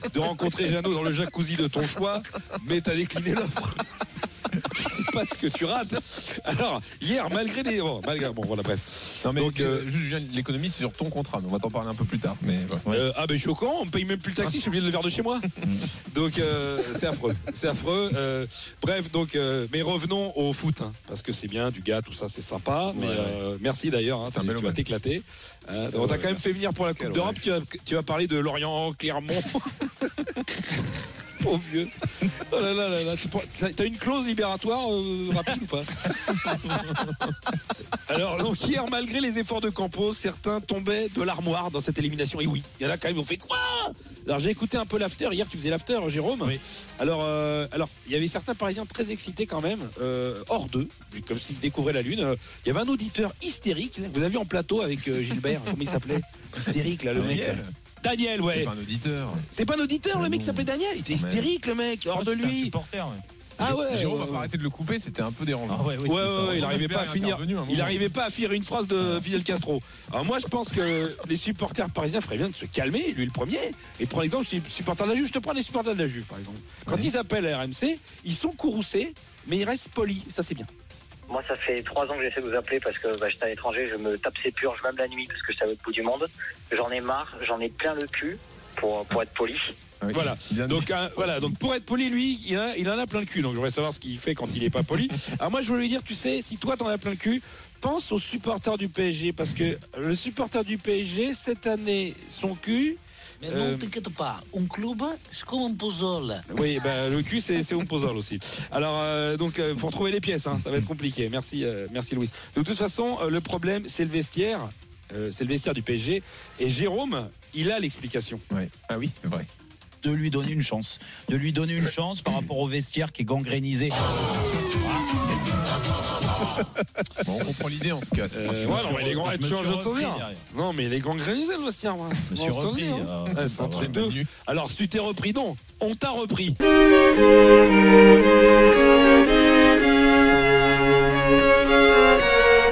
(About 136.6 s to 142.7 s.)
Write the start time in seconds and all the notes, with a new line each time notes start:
136.60 D#4 G4 D#5
136.89 C#5
137.15 G#3 G#4 C5
137.68 G3 A#4
138.19 G#3 G#4 C5
138.73 A#3 C#4 C#5
139.02 G4
139.25 C4 D#4 G#4 D#5
139.80 C#4 F5
140.32 C#3
141.13 C#5
141.40 C#4
141.64 G#4 C#5 F5
141.93 C4
142.18 A#3 A#4 F#5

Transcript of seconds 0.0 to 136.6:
de rencontrer Jeannot dans le jacuzzi de ton choix, mais t'as décliné l'offre. Pas ce que tu rates. Alors, hier, malgré les. Bon, malgré... bon voilà, bref. Non mais Donc, euh, juste Julien, l'économie c'est sur ton contrat, mais on va t'en parler un peu plus tard. Mais voilà. Euh, ah ben je suis au courant, on paye même plus le taxi, je suis obligé de le faire de chez moi. Donc euh, c'est affreux, c'est affreux. Euh, bref, donc euh, mais revenons au foot, hein, parce que c'est bien du gars, tout ça c'est sympa. Mais Ouais, euh, merci d'ailleurs, hein, tu, vas t'éclater. On t'a ouais, quand même fait venir pour la Coupe d'Europe. Tu vas, tu vas parler de Lorient, Clermont. Pauvre vieux. Oh là là là là. T'as une clause libératoire euh, rapide ou pas Alors, donc hier, malgré les efforts de Campos, certains tombaient de l'armoire dans cette élimination. Et oui, il y en a quand même, on fait quoi Alors, j'ai écouté un peu l'after. Hier, tu faisais l'after, Jérôme. Oui. Alors, euh, alors, il y avait certains Parisiens très excités quand même, euh, hors d'eux, comme s'ils découvraient la Lune. Il y avait un auditeur hystérique. Vous avez vu en plateau avec Gilbert, comment il s'appelait? Hystérique, là, le mec. Daniel. là. Daniel, C'est ouais. pas un auditeur. C'est pas un auditeur, le mec qui s'appelait Daniel. Il était Mais- hystérique, le mec, hors de C'est un lui. supporter, ouais. Ah ouais. Jérôme va pas arrêter de le couper, c'était un peu dérangeant. Ah ouais, oui, Ouais, c'est ouais, il n'arrivait pas à finir. un Il n'arrivait pas à finir une phrase de Fidel Castro. Alors moi, je pense que les supporters parisiens feraient bien de se calmer, lui le premier, et de prendre l'exemple supporters de la Juve. Je te prends les supporters de la Juve, par exemple. Quand Ouais. ils appellent à RMC, ils sont courroucés, mais ils restent polis. Ça, c'est bien. Moi, ça fait trois ans que j'essaie de vous appeler parce que bah, j'étais à l'étranger, je me tape ces purges même la nuit parce que c'est à l'autre bout du monde. J'en ai marre, j'en ai plein le cul. pour, pour être poli. Voilà. Donc euh, voilà. Donc pour être poli, lui, il, a- il en a plein le cul. Donc je voudrais savoir ce qu'il fait quand il est pas poli. Alors moi, je voulais lui dire, tu sais, si toi t'en as plein le cul, pense aux supporters du PSG parce que le supporter du PSG cette année, son cul. Mais euh, non, t'inquiète pas. Un club, c'est comme un puzzle. oui, bah, le cul c'est c'est un puzzle aussi. Alors euh, donc euh, faut retrouver les pièces, hein, ça va être compliqué. Merci, euh, merci Louis. De toute façon, euh, le problème c'est le vestiaire, Euh, c'est le vestiaire du PSG. Et Jérôme, il a l'explication. Ah oui, c'est vrai. De lui donner une chance. De lui donner une chance par rapport au vestiaire qui est gangrénisé. Bon, on comprend l'idée en tout cas. Euh, ouais, non, mais les grands, je de souvenir. derrière. Non, mais les grands grénisés, le vestiaire, moi. Je me suis je repris, hein. euh, c'est un ça truc va. de ouf. Alors, si tu t'es repris, non, on t'a repris.